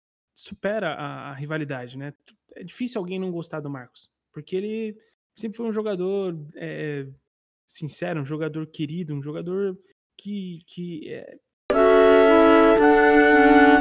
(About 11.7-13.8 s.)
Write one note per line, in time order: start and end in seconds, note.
11.70 12.75 C#4
11.70 12.26 F#4
11.70 13.80 A4
11.70 12.78 E5
12.26 12.76 E4
12.76 13.29 D4
12.76 13.80 D4
12.76 13.80 F#5
13.30 13.80 C#4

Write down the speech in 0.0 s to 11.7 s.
supera a, a, rivalidade, né? É difícil alguém não gostar do Marcos, porque ele sempre foi um jogador é, sincero, um jogador querido, um jogador que, que é,